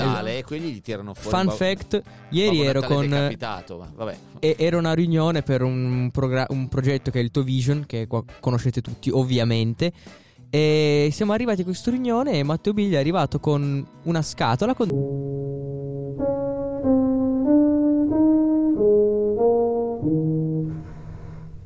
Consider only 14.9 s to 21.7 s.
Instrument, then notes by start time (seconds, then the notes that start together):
tuba
14.90 C#3
16.19 C#4
16.83 C4
17.44 D4
18.11 D#4
18.76 G#3
19.36 A#3
20.02 D#3